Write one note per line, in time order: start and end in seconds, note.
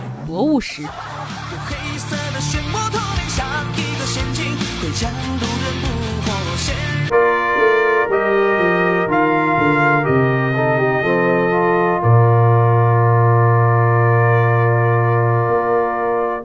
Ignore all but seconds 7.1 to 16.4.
7.10 7.58 A#3
7.10 8.09 F4
7.10 10.54 A#4
7.10 8.09 D5
7.58 8.07 A3
8.09 8.57 G3
8.09 9.08 G4
8.09 9.09 D#5
8.57 9.07 F3
9.07 9.56 D#3
9.07 10.03 F4
9.07 10.05 F5
9.57 10.07 D3
10.03 11.02 C3
10.03 10.52 G4
10.03 12.01 D#5
10.54 11.04 D#4
10.54 10.77 A4
10.77 11.02 G4
11.02 12.00 F3
11.02 11.50 C4
11.02 12.00 A4
11.50 16.42 F4
12.02 15.47 A#2
12.02 16.44 A#4
12.02 16.44 D5
15.47 16.44 A#3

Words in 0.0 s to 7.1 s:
多务实。